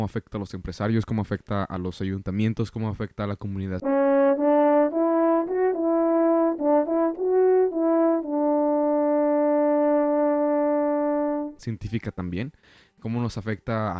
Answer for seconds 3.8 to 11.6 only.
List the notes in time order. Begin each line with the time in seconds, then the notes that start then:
3.82 C#4
4.37 D4
4.91 E4
5.47 F#4
5.74 E4
6.58 D4
6.86 E4
7.17 F#4
7.71 E4
8.22 D4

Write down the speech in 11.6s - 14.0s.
científica también, cómo nos afecta